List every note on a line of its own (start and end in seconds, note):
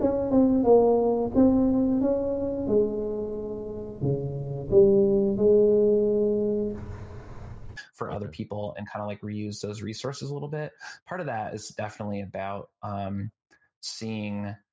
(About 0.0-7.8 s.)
0.00 0.30 C#4
0.30 0.64 C4
0.64 1.31 A#3
1.35 2.00 C4
2.00 2.67 C#4
2.67 4.01 G#3
4.01 4.69 C#3
4.70 5.37 G3
5.37 6.72 G#3